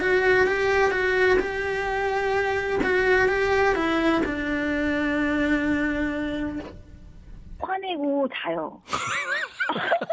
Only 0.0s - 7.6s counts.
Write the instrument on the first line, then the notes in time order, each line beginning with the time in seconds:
cello
0.00 F#4
0.46 G4
0.91 F#4
1.39 G4
2.83 F#4
3.28 G4
3.75 E4
4.25 D4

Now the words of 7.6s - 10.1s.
화내고 자요.